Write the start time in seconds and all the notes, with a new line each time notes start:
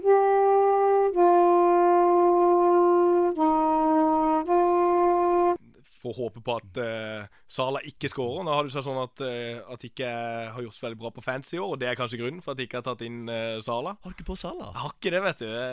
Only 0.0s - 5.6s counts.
0.00 G4
1.11 F4
3.33 D#4
4.43 F4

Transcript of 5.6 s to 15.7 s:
få håpe på at uh, Sala ikke skårer. Nå har det seg sånn at, uh, at ikke jeg har gjort så veldig bra på fancy i år, og det er kanskje grunnen for at jeg ikke har tatt inn uh, Sala. Har du ikke på Sala? Jeg har ikke det, vet du.